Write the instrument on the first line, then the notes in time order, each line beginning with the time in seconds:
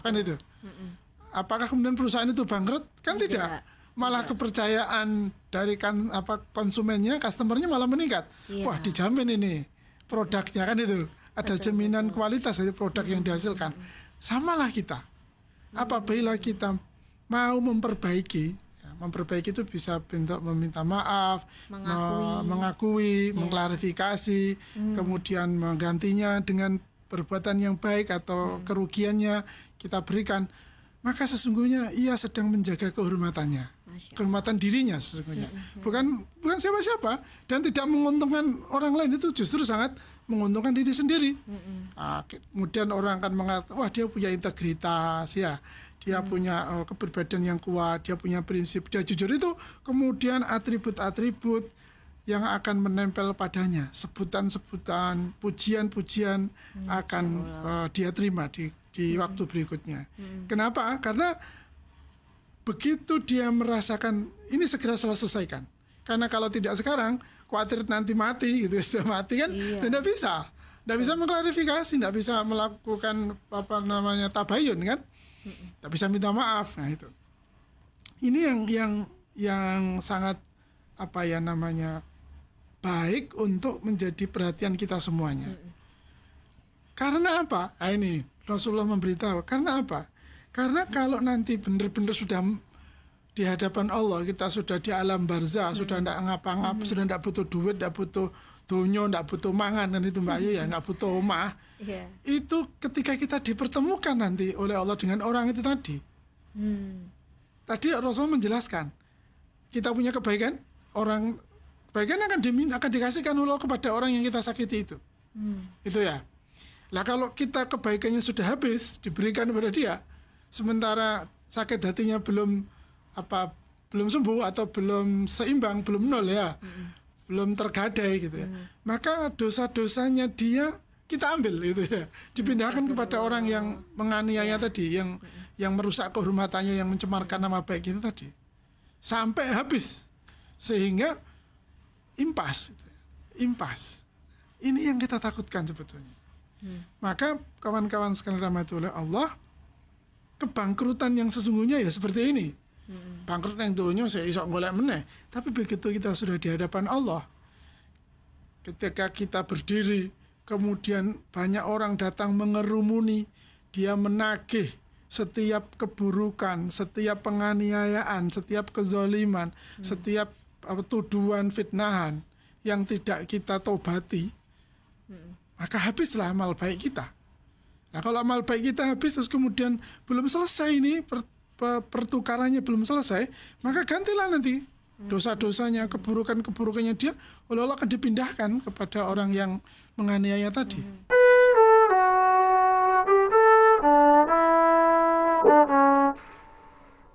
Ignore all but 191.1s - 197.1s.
trombone
191.10 B4
191.54 A4
191.89 F#4
193.06 G4
193.31 A4
193.81 D4
194.27 E4
195.47 D4
195.67 C#4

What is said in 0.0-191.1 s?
kan itu. Mm -mm apakah kemudian perusahaan itu bangkrut? Kan tidak. tidak. Malah kepercayaan dari kan apa konsumennya, customernya malah meningkat. Iya. Wah, dijamin ini produknya kan itu. Ada jaminan kualitas dari produk yang dihasilkan. Samalah kita. Apabila kita mau memperbaiki, ya, memperbaiki itu bisa bentuk meminta maaf, mengakui, me mengakui yeah. mengklarifikasi, hmm. kemudian menggantinya dengan perbuatan yang baik atau hmm. kerugiannya kita berikan maka sesungguhnya ia sedang menjaga kehormatannya, kehormatan dirinya sesungguhnya. Bukan bukan siapa-siapa dan tidak menguntungkan orang lain itu justru sangat menguntungkan diri sendiri. Nah, kemudian orang akan mengatakan, wah dia punya integritas ya, dia mm. punya uh, keberbedaan yang kuat, dia punya prinsip, dia jujur itu. Kemudian atribut-atribut yang akan menempel padanya, sebutan-sebutan, pujian-pujian hmm, akan uh, dia terima di di hmm. waktu berikutnya. Hmm. Kenapa? Karena begitu dia merasakan ini segera selesaikan. Karena kalau tidak sekarang, khawatir nanti mati gitu sudah mati kan, iya. tidak bisa, tidak bisa mengklarifikasi, tidak bisa melakukan apa namanya tabayun kan, tidak bisa minta maaf. Nah itu, ini yang yang yang sangat apa ya namanya baik untuk menjadi perhatian kita semuanya. Karena apa? Nah, ini Rasulullah memberitahu. Karena apa? Karena kalau nanti benar-benar sudah di hadapan Allah kita sudah di alam barzah, sudah tidak ngapa-ngapa, sudah tidak butuh duit, tidak butuh dunyo, tidak butuh mangan dan itu Mbak Ayu ya, nggak butuh rumah. Iya. Itu ketika kita dipertemukan nanti oleh Allah dengan orang itu tadi. Hmm. Tadi Rasul menjelaskan kita punya kebaikan, orang kebaikan akan diminta akan dikasihkan Allah kepada orang yang kita sakiti itu. Hmm. Itu ya. Lah kalau kita kebaikannya sudah habis diberikan kepada dia, sementara sakit hatinya belum apa belum sembuh atau belum seimbang, belum nol ya. Belum tergadai gitu ya. Maka dosa-dosanya dia kita ambil itu ya. Dipindahkan kepada orang yang menganiaya tadi, yang yang merusak kehormatannya, yang mencemarkan nama baik itu tadi. Sampai habis. Sehingga impas gitu ya. Impas. Ini yang kita takutkan sebetulnya. Maka kawan-kawan sekalian rahmatullah Allah, kebangkrutan yang sesungguhnya ya seperti ini. Bangkrut yang dunia saya isok golek meneh. Tapi begitu kita sudah di hadapan Allah, ketika kita berdiri, kemudian banyak orang datang mengerumuni, dia menagih setiap keburukan, setiap penganiayaan, setiap kezoliman, setiap apa, tuduhan, fitnahan yang tidak kita tobati, maka habislah amal baik kita. Nah kalau amal baik kita habis terus kemudian belum selesai ini pertukarannya belum selesai, maka gantilah nanti dosa-dosanya, keburukan-keburukannya dia Allah akan dipindahkan kepada orang yang menganiaya tadi.